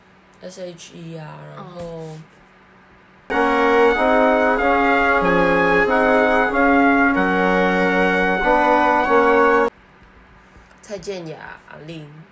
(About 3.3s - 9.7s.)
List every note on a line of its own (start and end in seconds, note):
3.30 3.96 A#3
3.30 3.96 C#4
3.30 3.92 A#4
3.30 4.57 F#5
3.92 4.58 C4
3.92 4.60 D#4
3.92 7.11 G#4
4.57 5.21 C#4
4.57 5.87 C#4
4.57 5.21 F5
5.21 5.84 F3
5.21 5.87 G#5
5.84 6.48 C4
5.84 6.49 D#4
5.84 6.52 F#5
6.49 8.40 C#4
6.49 7.15 C#4
6.49 7.15 F5
7.14 8.42 F#3
7.14 8.41 A#4
7.14 9.68 F#5
8.42 9.06 B3
8.42 9.05 D4
8.42 9.04 B4
9.04 9.68 A#3
9.04 9.68 C#4
9.04 9.68 C#5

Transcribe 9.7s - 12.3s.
蔡健雅、阿令